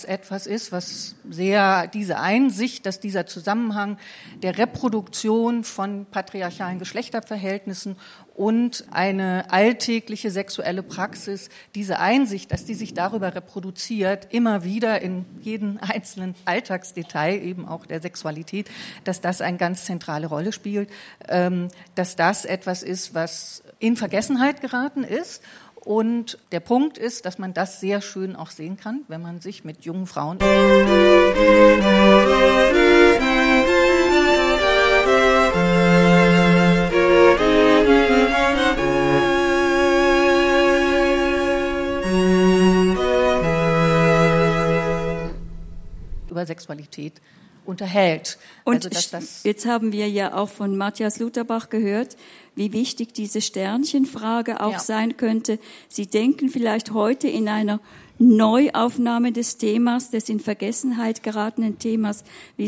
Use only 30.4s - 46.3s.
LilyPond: <<
  \new Staff \with { instrumentName = "violin" } { \time 4/4 \tempo 4 = 129 d''8 c''8 d''4 c''4 d''4 | dis''4 f''4 g''4 a''4~ | a''4 g''4 e''4 f''4~ | f''2 cis''4 dis''4 |
f''4. fis''8 gis''2~ | gis''1~ | gis''4 ais''2 dis''4 | e''1 | }
  \new Staff \with { instrumentName = "violin" } { \time 4/4 c''4 b'4 c''4 b'4 | c''4 ais'4 c''2 | d''2 c''2~ | c''2 ais'4 gis'4~ |
gis'4 cis''8 c''8 cis''2~ | cis''1~ | cis''2. b'4~ | b'1 | }
  \new Staff \with { instrumentName = "viola" } { \time 4/4 g'4 f'4 dis'4 g'4~ | g'4 f'4 c'4 f'4~ | f'4 g'2 a'4~ | a'2 f'4 dis'4 |
cis'8 c'8 cis'8 dis'8 f'2~ | f'1~ | f'4 fis'2. | gis'1 | }
  \new Staff \with { instrumentName = "cello" } { \time 4/4 g2 gis4 g4 | c'4 d'4 e'4 f'8 e'8 | d'8 c'8 ais4 c'4 f4~ | f2 ais4 c'4 |
cis'2 cis4 cis'4~ | cis'1~ | cis'4 fis2 b4 | e1 | }
>>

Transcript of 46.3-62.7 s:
über Sexualität unterhält. Und also, jetzt haben wir ja auch von Matthias Lutherbach gehört, wie wichtig diese Sternchenfrage auch ja. sein könnte. Sie denken vielleicht heute in einer Neuaufnahme des Themas, des in Vergessenheit geratenen Themas, wie